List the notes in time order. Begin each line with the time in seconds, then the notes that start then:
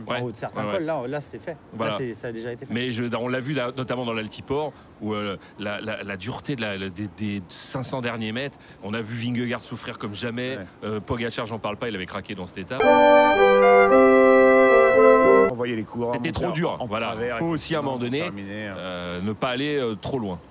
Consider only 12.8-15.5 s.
12.80 B3 D4 D5 G5
13.33 G3 G4 B4
13.61 F5
13.88 C4 C5 E5
14.69 A#3
14.93 A3 C4
15.23 G3 A#4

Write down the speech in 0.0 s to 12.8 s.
en Ouais. haut de certains Ouais, cols. Là, là c'est fait. Voilà. Là, ça a déjà été fait. Mais je, on l'a vu là, notamment dans l'altiport, où euh, la, la- la dureté de la- la- des, des 500 derniers mètres, on a vu Vingegaard souffrir comme jamais. Ouais. Euh, Pogacar, j'en parle pas, il avait craqué dans cette étape.